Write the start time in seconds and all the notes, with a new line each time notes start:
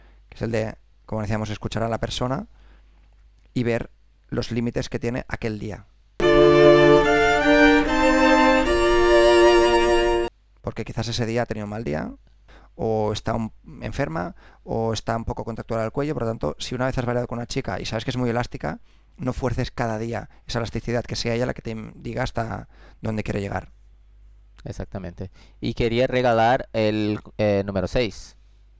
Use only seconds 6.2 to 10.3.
6.20 D3 F4 A4 D5
7.01 D4 F5
7.40 A#4 G5
7.85 C4 D#4 C5 A5
8.65 A#3 F4 D5 A#5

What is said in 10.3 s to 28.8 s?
Porque quizás ese día ha tenido un mal día, o está enferma, o está un poco contractual al cuello. Por lo tanto, si una vez has bailado con una chica y sabes que es muy elástica, no fuerces cada día esa elasticidad, que sea ella la que te diga hasta dónde quiere llegar. Exactamente. Y quería regalar el eh, número 6.